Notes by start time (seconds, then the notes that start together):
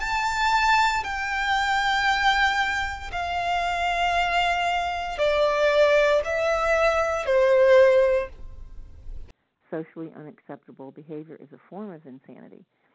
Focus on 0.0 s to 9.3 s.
0.00 A5
1.03 G5
3.11 F5
5.18 D5
6.24 E5
7.25 C5